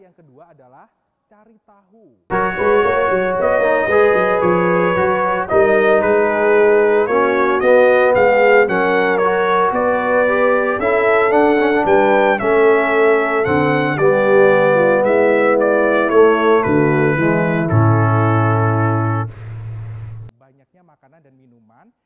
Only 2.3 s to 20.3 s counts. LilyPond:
<<
  \new Staff \with { instrumentName = "trumpet" } { \time 4/4 \tempo 4 = 113 cis''2 dis''2 | cis''2 dis''4 b'4~ | b'4 cis''4 dis''4 f''4 | fis''4 cis''4 d''2 |
e''4 fis''4 g''4 e''4~ | e''4 fis''4 d''2 | e''4 d''4 cis''4 b'4~ | b'4 a'2. | }
  \new Staff \with { instrumentName = "horn" } { \time 4/4 ais'8 b'8 cis''2 b'4~ | b'2 ais'4 gis'4~ | gis'4 fis'2 gis'4 | ais'2 b'2 |
a'2 b'4 a'4~ | a'2 g'4. f'8 | e'2. fis'4 | e'1 | }
  \new Staff \with { instrumentName = "trombone" } { \time 4/4 fis'2~ fis'8 dis'8 gis'4~ | gis'4 fis'4 dis'2~ | dis'4 cis'4 b2 | cis'4 fis'2 g'4 |
e'4 d'8 cis'16 d'4~ d'16 cis'4~ | cis'4 c'4 b2~ | b2 a2 | gis4 cis'2. | }
  \new Staff \with { instrumentName = "tuba" } { \time 4/4 fis8 gis8 ais8 fis8 b8 ais8 gis8 fis8 | f4 fis4 g4 gis4~ | gis4 ais4 b4 gis4 | fis2 b2 |
cis'4 d'4 g4 a4~ | a4 d4 g2 | gis2 a4 d4 | e4 a,2. | }
>>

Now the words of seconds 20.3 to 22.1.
banyaknya makanan dan minuman